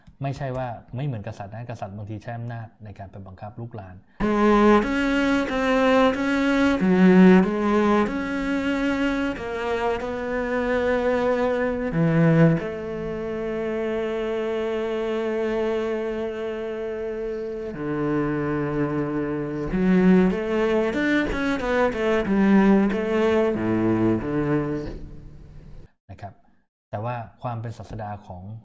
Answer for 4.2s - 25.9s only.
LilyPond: \new Staff \with { instrumentName = "cello" } { \time 4/4 \tempo 4 = 93 gis4 cis'4 c'4 cis'4 | fis4 gis4 cis'2 | ais4 b2. | e4 a2.~ |
a1~ | a4 d2. | fis4 a4 d'8 cis'8 b8 a8 | g4 a4 a,4 d4 | }